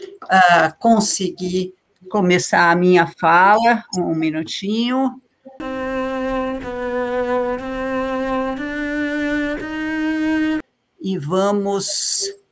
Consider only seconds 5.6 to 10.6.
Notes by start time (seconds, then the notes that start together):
5.60 C4
6.63 B3
7.59 C4
8.57 D4
9.60 D#4